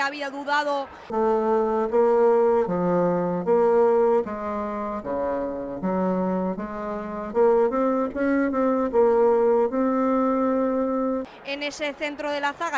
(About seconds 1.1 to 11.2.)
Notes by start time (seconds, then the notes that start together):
1.10 A3
1.90 A#3
2.67 F3
3.45 A#3
4.25 G#3
5.03 C#3
5.81 F#3
6.57 G#3
7.33 A#3
7.69 C4
8.14 C#4
8.51 C4
8.92 A#3
9.69 C4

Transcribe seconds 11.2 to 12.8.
en ese centro de la zaga.